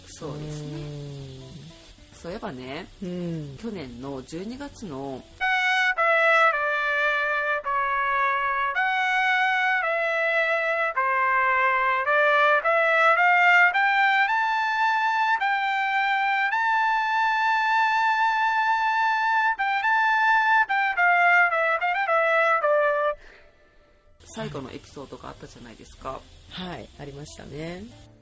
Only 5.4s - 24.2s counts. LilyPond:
\new Staff \with { instrumentName = "trumpet" } { \time 4/4 \tempo 4 = 108 fis''4 e''4 d''2 | cis''2 fis''2 | e''2 c''2 | d''4 e''4 f''4 g''4 |
a''2 g''2 | a''1~ | a''4. g''8 a''4. g''8 | f''4 e''8 f''16 g''16 e''4 d''4 | }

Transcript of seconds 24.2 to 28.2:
最後のエピソードがあったじゃないですか、はい、ありましたね。